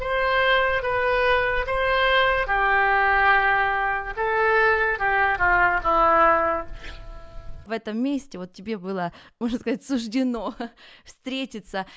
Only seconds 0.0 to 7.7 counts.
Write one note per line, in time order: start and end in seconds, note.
0.00 0.82 C5
0.82 1.65 B4
1.66 2.47 C5
2.47 4.13 G4
4.16 4.98 A4
4.98 5.38 G4
5.38 5.80 F4
5.83 6.66 E4